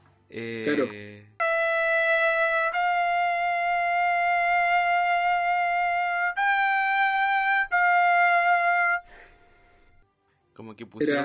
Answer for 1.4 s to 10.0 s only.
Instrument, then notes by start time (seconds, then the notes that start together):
trumpet
1.40 E5
2.73 F5
6.36 G5
7.71 F5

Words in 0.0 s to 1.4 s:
Eh, claro.